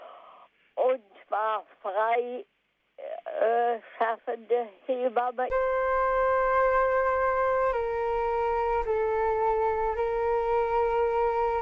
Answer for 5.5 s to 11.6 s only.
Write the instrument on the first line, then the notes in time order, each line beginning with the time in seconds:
flute
5.50 C5
7.72 A#4
8.85 A4
9.96 A#4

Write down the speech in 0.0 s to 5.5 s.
und war frei äh, schaffende Hebamme.